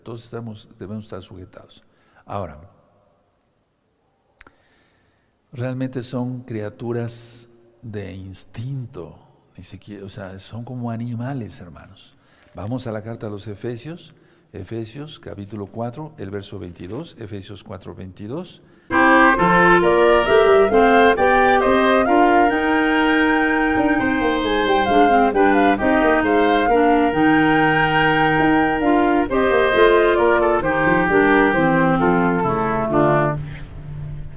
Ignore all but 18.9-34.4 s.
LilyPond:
<<
  \new Staff \with { instrumentName = "flute" } { \time 4/4 \tempo 4 = 133 c''2 d''4 e''4 | f''4 g''4 dis''4 f''4 | g''1~ | g''16 gis''8 g''8 f''4 g''8 f''8 dis''8.~ |
dis''16 f''2 g''4.~ g''16~ | g''2 f''4 dis''4~ | dis''4 d''4 c''4 ais'4 | c''4 a'2 f'4 | }
  \new Staff \with { instrumentName = "oboe" } { \time 4/4 g'4 a'4 ais'2 | c''4 d''4 c''4 ais'4~ | ais'2.~ ais'16 c''8.~ | c''2~ c''16 b'4 g'8.~ |
g'16 c''4 ais'2~ ais'8.~ | ais'2. c''4~ | c''4 ais'8 a'8 g'2~ | g'4 f'4 e'4 d'4 | }
  \new Staff \with { instrumentName = "clarinet" } { \time 4/4 e'4 f'2 g'4 | c'4 g'2 f'4 | dis'1~ | dis'4~ dis'16 d'8 c'8 d'4 dis'8.~ |
dis'4~ dis'16 d'4 dis'4.~ dis'16~ | dis'2 f'4 g'4 | f'2 dis'4 d'4 | c'2 a2 | }
  \new Staff \with { instrumentName = "tuba" } { \time 4/4 c'4 f4 ais4 a8 g8 | a4 b4 c'4 d'4 | dis'2~ dis'8. d'8 c'8 ais16~ | ais16 gis8 g8 gis4 g4 c'8 ais16~ |
ais16 gis4 ais4 dis4.~ dis16~ | dis4 dis'4 d'4 c'8 ais8 | a4 ais4 dis8 f8 g4 | e4 f4 cis4 d4 | }
>>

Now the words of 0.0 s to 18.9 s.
Todos estamos, debemos estar sujetados. Ahora, realmente son criaturas de instinto, ni siquiera, o sea, son como animales, hermanos. Vamos a la carta a los Efesios, Efesios capítulo 4, el verso 22, Efesios 4, 22.